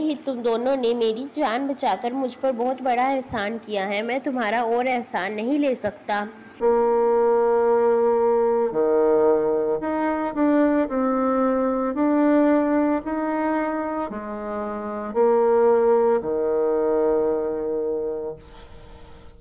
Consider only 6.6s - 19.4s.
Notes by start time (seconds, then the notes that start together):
6.60 A#3
8.71 D#3
9.80 D#4
10.34 D4
10.88 C4
11.94 D4
13.04 D#4
14.10 G#3
15.13 A#3
16.21 D#3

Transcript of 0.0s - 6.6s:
ही तुम दोनों ने मेरी जान बचाकर मुझ पर बहुत बड़ा एहसान किया है। मैं तुम्हारा और एहसान नहीं ले सकता।